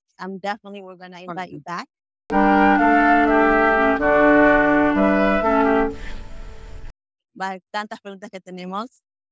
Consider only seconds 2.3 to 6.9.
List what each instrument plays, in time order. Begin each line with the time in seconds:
2.30 bassoon G3, clarinet D4, oboe A#4, flute G5
2.78 bassoon A3, oboe A4, flute F5
3.26 oboe G4, flute E5
3.75 clarinet C#4
3.97 bassoon D3, clarinet D4, oboe F#4, flute D5
4.94 bassoon G3, oboe B4, flute E5
5.41 bassoon A3, clarinet C#4, oboe A4
5.64 oboe G4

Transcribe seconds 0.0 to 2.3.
I'm definitely we're gonna invite you back.